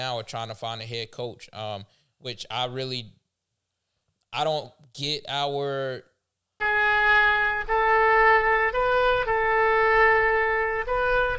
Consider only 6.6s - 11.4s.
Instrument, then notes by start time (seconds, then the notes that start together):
oboe
6.60 G#4
7.68 A4
8.73 B4
9.25 A4
10.86 B4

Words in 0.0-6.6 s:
now of trying to find a head coach. Um, which I really, I don't get our